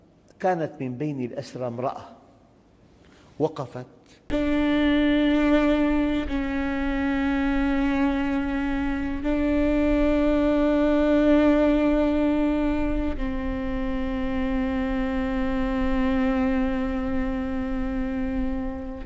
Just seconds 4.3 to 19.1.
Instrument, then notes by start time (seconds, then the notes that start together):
viola
4.30 D4
6.28 C#4
9.22 D4
13.17 C4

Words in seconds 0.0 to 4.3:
كانت من بين الأسرى امرأة وقفت